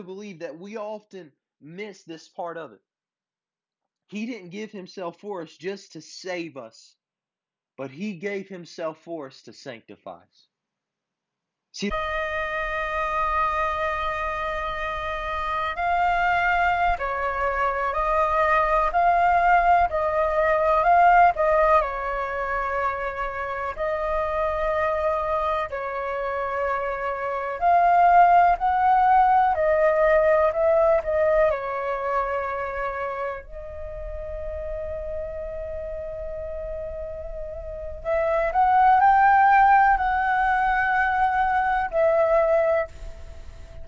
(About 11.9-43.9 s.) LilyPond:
\new Staff \with { instrumentName = "flute" } { \time 4/4 \tempo 4 = 62 dis''1 | f''4~ f''16 cis''4 dis''4 f''8.~ | f''16 dis''4 f''8 dis''8 cis''4.~ cis''16~ | cis''16 dis''2 cis''4.~ cis''16~ |
cis''16 f''4 fis''4 dis''4 e''8 dis''16~ | dis''16 cis''2 dis''4.~ dis''16~ | dis''2. e''8 fis''8 | g''4 fis''2 e''4 | }